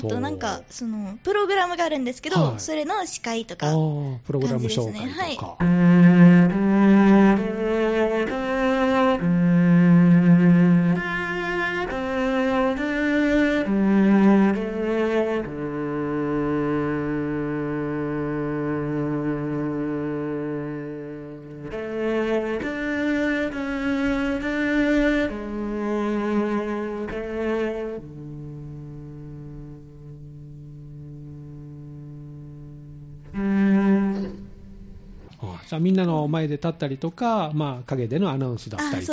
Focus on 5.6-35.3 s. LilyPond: \new Staff \with { instrumentName = "cello" } { \time 4/4 \tempo 4 = 67 f4 g4 a4 c'4 | f2 f'4 c'4 | d'4 g4 a4 d4~ | d1~ |
d2 a4 d'4 | cis'4 d'4 gis2 | a4 d2.~ | d2. g4 | }